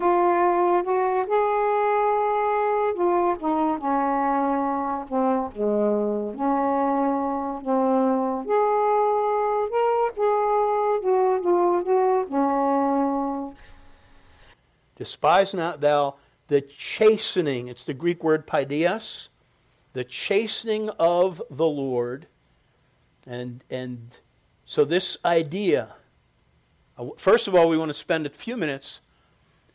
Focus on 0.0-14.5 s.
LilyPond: \new Staff \with { instrumentName = "saxophone" } { \time 4/4 \tempo 4 = 142 f'2 fis'4 gis'4~ | gis'2. f'4 | dis'4 cis'2. | c'4 gis2 cis'4~ |
cis'2 c'2 | gis'2. ais'4 | gis'2 fis'4 f'4 | fis'4 cis'2. | }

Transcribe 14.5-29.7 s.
Despise not thou the chastening, it's the Greek word paidias, the chastening of the Lord. And, and so, this idea, uh, first of all, we want to spend a few minutes